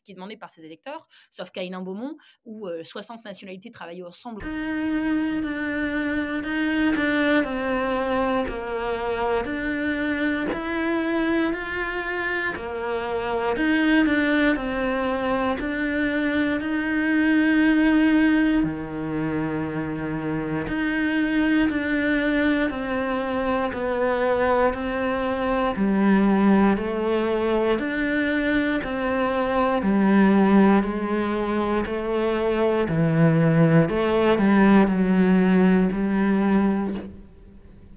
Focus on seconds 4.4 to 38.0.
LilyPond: \new Staff \with { instrumentName = "cello" } { \time 4/4 \tempo 4 = 59 dis'4 d'4 dis'8 d'8 c'4 | ais4 d'4 e'4 f'4 | ais4 dis'8 d'8 c'4 d'4 | dis'2 dis2 |
dis'4 d'4 c'4 b4 | c'4 g4 a4 d'4 | c'4 g4 gis4 a4 | e4 a8 g8 fis4 g4 | }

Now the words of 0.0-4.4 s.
qui est demandé par ses électeurs, sauf qu'à Hénin Beaumont, où 60 nationalités travaillaient ensemble